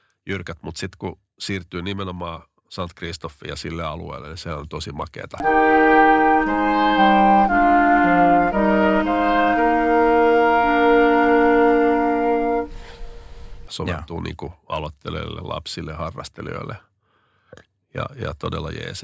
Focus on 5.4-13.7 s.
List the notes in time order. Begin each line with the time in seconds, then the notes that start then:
5.40 D#3 D#4 G4 G5
6.45 G#3 C5 G#5
6.96 G3 G5
7.48 G#3 D4 F4 F5
8.02 F3
8.51 G3 D#4 A#4 D#5
9.03 G#3 C5 F5
9.56 A#3 A#4
10.61 D4